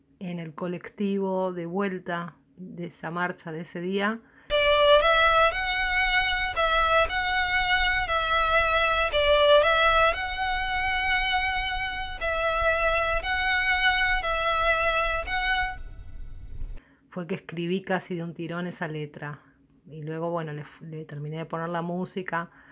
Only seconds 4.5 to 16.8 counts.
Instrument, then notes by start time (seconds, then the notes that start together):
violin
4.50 D5
5.01 E5
5.51 F#5
6.56 E5
7.09 F#5
8.07 E5
9.12 D5
9.63 E5
10.13 F#5
12.20 E5
13.22 F#5
14.22 E5
15.26 F#5